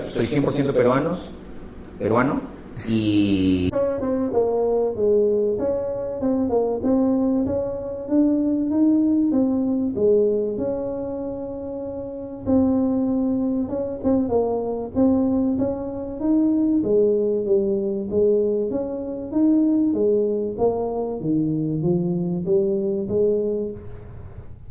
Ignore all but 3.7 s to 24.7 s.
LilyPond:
\new Staff \with { instrumentName = "tuba" } { \time 4/4 \tempo 4 = 96 cis'8 c'8 ais4 gis4 cis'4 | c'8 ais8 c'4 cis'4 d'4 | dis'4 c'4 gis4 cis'4~ | cis'2 c'2 |
cis'8 c'8 ais4 c'4 cis'4 | dis'4 gis4 g4 gis4 | cis'4 dis'4 gis4 ais4 | dis4 f4 g4 gis4 | }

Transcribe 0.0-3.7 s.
Soy 100% peruanos, peruano, y...